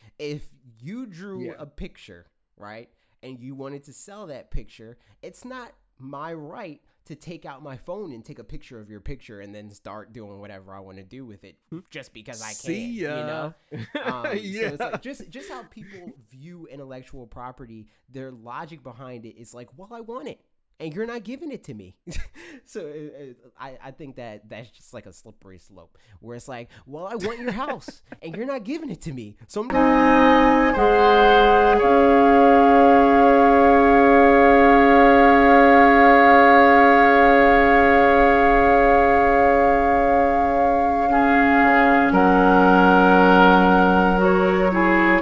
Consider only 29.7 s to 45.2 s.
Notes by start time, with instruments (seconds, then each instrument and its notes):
29.70 bassoon C4, clarinet D#4, oboe D#5, flute G#5
30.72 bassoon G#3, clarinet G#4, oboe C5, flute F#5
31.78 bassoon C#4, oboe C#5, flute F5
41.09 clarinet C#4, oboe G#4
41.62 bassoon C#3
42.11 bassoon F#3, oboe A#4, flute F#5
44.17 clarinet F#4, flute C#5
44.71 clarinet E4, oboe G#4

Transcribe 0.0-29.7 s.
If you drew Yeah. a picture, right, and you wanted to sell that picture, it's not my right to take out my phone and take a picture of your picture and then start doing whatever I want to do with it just because I can. See You know? Um, So Yeah. it's like just just how people view intellectual property, their logic behind it is like, well, I want it, and you're not giving it to me. so it, it- I I think that that's just like a slippery slope where it's like, well, I want your house, and you're not giving it to me, so I'm